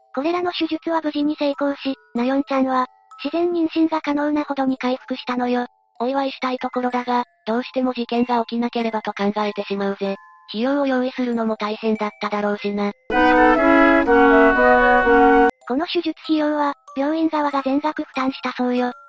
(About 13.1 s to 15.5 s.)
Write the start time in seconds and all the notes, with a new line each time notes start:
13.10 B3 D#4 B4 F#5
13.36 A4
13.54 C#4 E4 G#4 E5
14.05 A#3 C#4 F#4 F#5
14.30 E5
14.54 B3 D#5
14.79 C#5
15.03 A#3 C#4 F#5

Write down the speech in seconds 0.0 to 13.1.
これらの手術は無事に成功し、なよんちゃんは、自然妊娠が可能なほどに回復したのよ。お祝いしたいところだが、どうしても事件が起きなければと考えてしまうぜ。費用を用意するのも大変だっただろうしな。